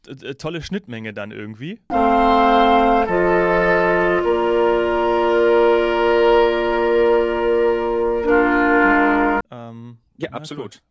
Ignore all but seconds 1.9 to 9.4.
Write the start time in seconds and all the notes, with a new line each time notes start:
1.90 A3 C4 C5 F5
3.06 F3 F4 A4 D#5
4.22 A#3 A#4 D5
8.24 D4 F4 A#4
8.83 G#3